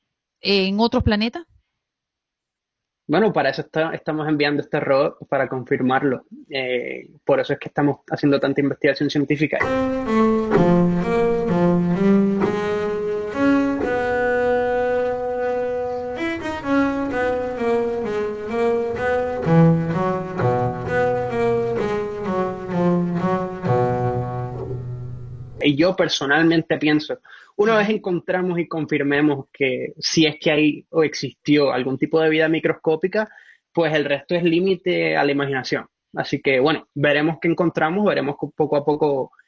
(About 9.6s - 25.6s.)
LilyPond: \new Staff \with { instrumentName = "double bass" } { \time 4/4 \tempo 4 = 128 c'4 a4 f4 ais4 | f4 g4 gis2 | cis'4 b2.~ | b2 e'8 dis'8 cis'4 |
b4 ais4 gis4 ais4 | b4 e4 fis4 b,4 | b4 ais4 gis4 fis4 | f4 fis4 b,2 | }